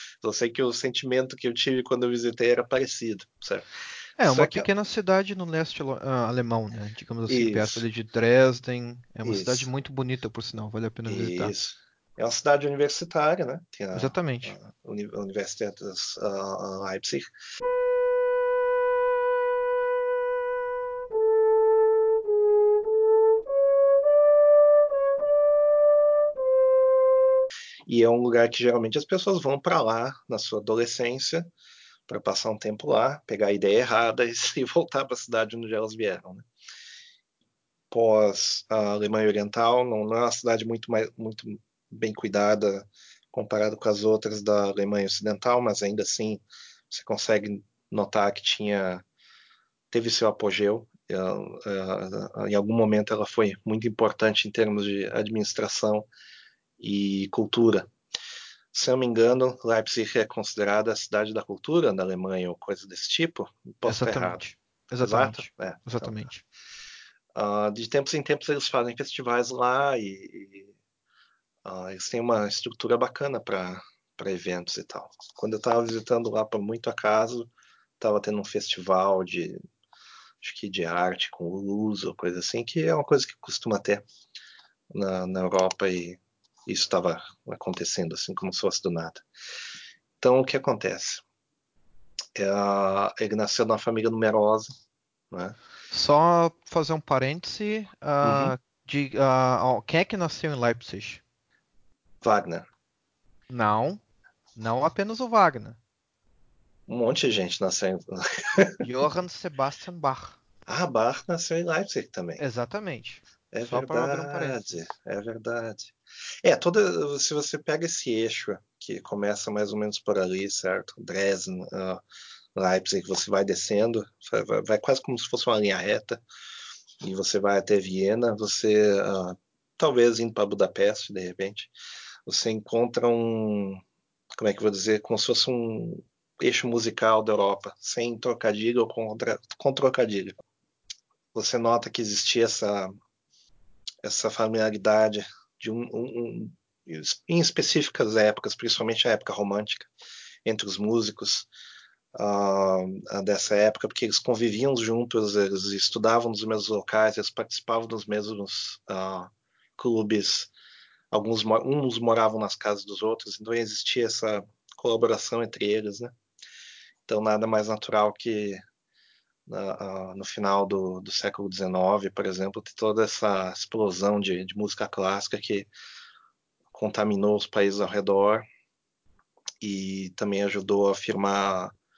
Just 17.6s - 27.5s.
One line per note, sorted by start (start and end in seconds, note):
17.61 21.10 B4
21.10 22.24 A4
22.24 22.82 G#4
22.83 23.41 A4
23.45 24.02 C#5
24.02 24.89 D5
24.89 25.19 C#5
25.19 26.35 D5
26.35 27.50 C5